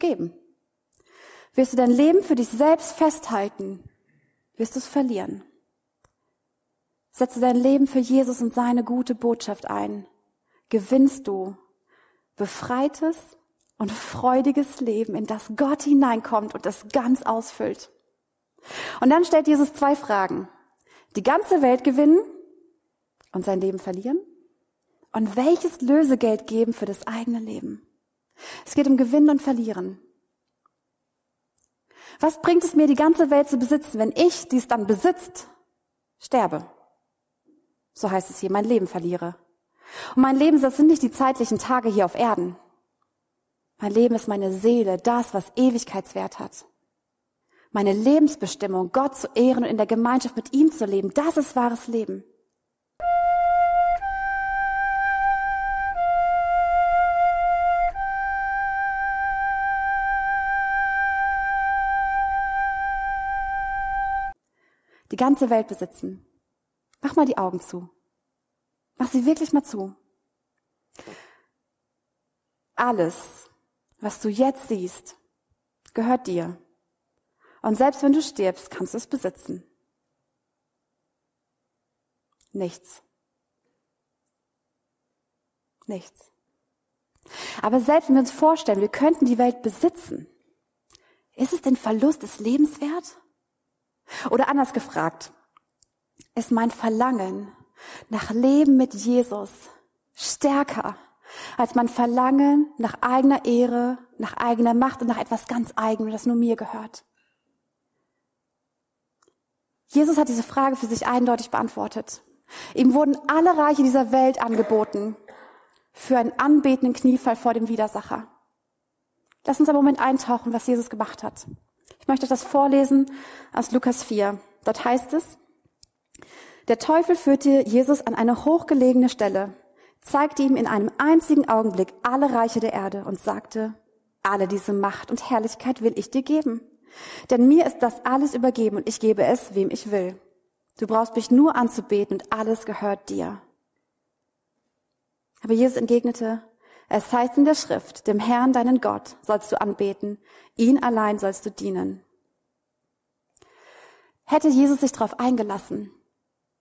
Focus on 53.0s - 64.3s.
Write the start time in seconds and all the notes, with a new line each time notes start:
53.00 F5
53.99 G5
55.94 F5
57.93 G5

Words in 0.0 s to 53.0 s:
geben. Wirst du dein Leben für dich selbst festhalten, wirst du es verlieren. Setze dein Leben für Jesus und seine gute Botschaft ein, gewinnst du befreites und freudiges Leben, in das Gott hineinkommt und das ganz ausfüllt. Und dann stellt Jesus zwei Fragen. Die ganze Welt gewinnen und sein Leben verlieren? Und welches Lösegeld geben für das eigene Leben. Es geht um Gewinnen und Verlieren. Was bringt es mir, die ganze Welt zu besitzen, wenn ich, die es dann besitzt, sterbe? So heißt es hier, mein Leben verliere. Und mein Leben, das sind nicht die zeitlichen Tage hier auf Erden. Mein Leben ist meine Seele, das, was Ewigkeitswert hat. Meine Lebensbestimmung, Gott zu ehren und in der Gemeinschaft mit ihm zu leben, das ist wahres Leben.